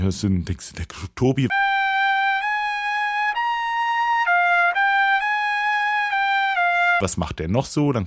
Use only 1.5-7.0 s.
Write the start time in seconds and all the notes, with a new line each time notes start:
1.50 G5
2.41 G#5
3.35 A#5
4.26 F5
4.74 G5
5.20 G#5
6.11 G5
6.56 F5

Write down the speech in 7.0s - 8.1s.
was macht der noch so? Dann